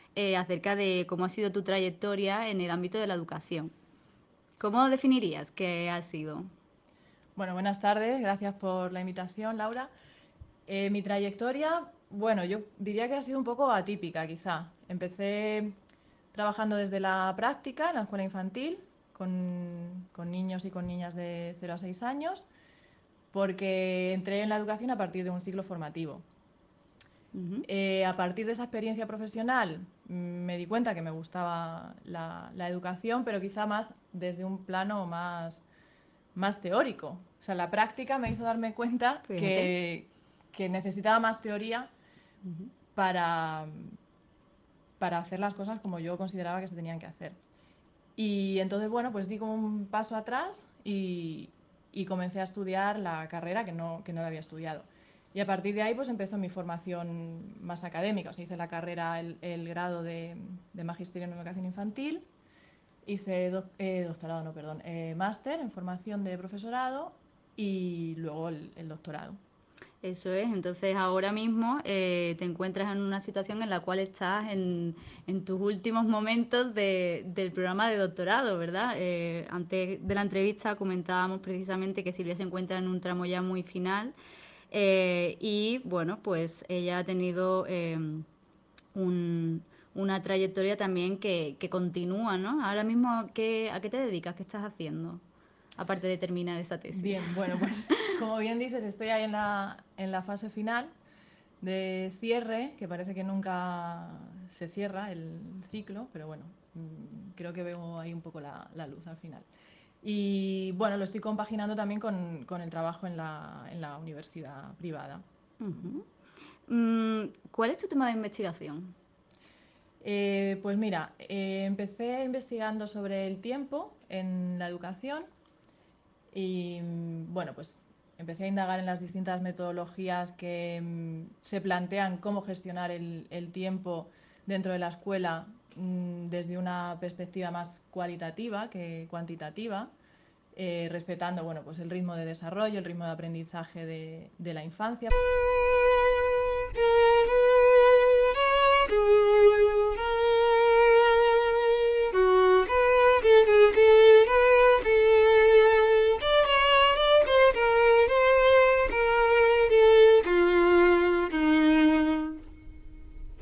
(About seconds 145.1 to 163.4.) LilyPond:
\new Staff \with { instrumentName = "violin" } { \time 4/4 \tempo 4 = 111 b'2. ais'4 | b'2 cis''4 gis'4~ | gis'4 ais'2.~ | ais'4 fis'4 b'4 a'8 gis'8 |
a'4 b'4 a'2~ | a'8 d''8 cis''4 d''8 c''8 ais'4 | c''4. ais'4. a'4 | f'2 dis'2 | }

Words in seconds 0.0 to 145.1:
eh, acerca de cómo ha sido tu trayectoria en el ámbito de la educación. ¿Cómo definirías qué ha sido? Bueno, buenas tardes. Gracias por la invitación, Laura. Eh, mi trayectoria, bueno, yo diría que ha sido un poco atípica, quizá. Empecé trabajando desde la práctica en la escuela infantil con, con niños y con niñas de 0 a 6 años porque entré en la educación a partir de un ciclo formativo. Eh, a partir de esa experiencia profesional mm, me di cuenta que me gustaba la, educación, pero quizá más desde un plano más, más teórico. O sea, la práctica me hizo darme cuenta que, necesitaba más teoría para, para hacer las cosas como yo consideraba que se tenían que hacer. Y entonces, bueno, pues di como un paso atrás y, y comencé a estudiar la carrera que no, que no la había estudiado. Y a partir de ahí pues empezó mi formación más académica. O sea, hice la carrera, el, grado de, Magisterio en Educación Infantil, hice eh, doctorado, no, perdón, eh, máster en formación de profesorado y luego el doctorado. Eso es, entonces ahora mismo eh, te encuentras en una situación en la cual estás en, tus últimos momentos del programa de doctorado, ¿verdad? Eh, antes de la entrevista comentábamos precisamente que Silvia se encuentra en un tramo ya muy final eh, y bueno, pues ella ha tenido una trayectoria también que, que, continúa, ¿no? Ahora mismo, ¿a qué te dedicas? ¿Qué estás haciendo? aparte de terminar esa tesis. Bien, bueno, pues como bien dices, estoy ahí en la, en la fase final de cierre, que parece que nunca se cierra el ciclo, pero bueno, mm, creo que veo ahí un poco la, luz al final. Y bueno, lo estoy compaginando también con, con el trabajo en la, en la universidad privada. Mm, ¿Cuál es tu tema de investigación? Eh, pues mira, eh, empecé investigando sobre el tiempo en la educación y mm, bueno, pues empecé a indagar en las distintas metodologías que mm, se plantean cómo gestionar el, tiempo dentro de la escuela mm, desde una perspectiva más cualitativa que cuantitativa, eh, respetando bueno, pues el ritmo de desarrollo, el ritmo de aprendizaje de, la infancia,